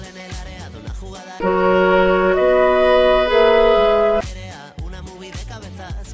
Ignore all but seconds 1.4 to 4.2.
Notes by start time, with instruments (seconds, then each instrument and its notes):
1.40 bassoon F#3, clarinet F#4, oboe A#4, flute C#5
2.34 bassoon B3, oboe B4, flute D#5
3.26 bassoon A#3, clarinet G#4, flute E5
3.76 bassoon G#3